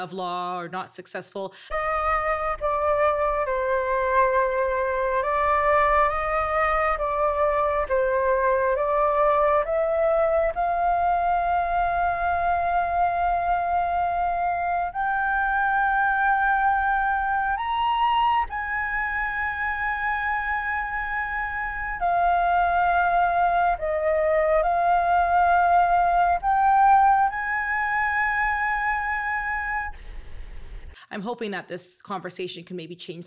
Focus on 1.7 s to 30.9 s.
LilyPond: \new Staff \with { instrumentName = "flute" } { \time 4/4 \tempo 4 = 68 dis''4 d''4 c''2 | d''4 dis''4 d''4 c''4 | d''4 e''4 f''2~ | f''2. g''4~ |
g''2 ais''4 gis''4~ | gis''2. f''4~ | f''4 dis''4 f''2 | g''4 gis''2. | }